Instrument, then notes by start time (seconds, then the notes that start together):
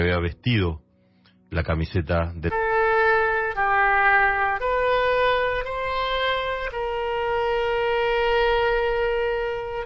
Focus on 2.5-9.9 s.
oboe
2.50 A4
3.55 G4
4.60 B4
5.64 C5
6.72 A#4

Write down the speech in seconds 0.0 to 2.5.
había vestido la camiseta de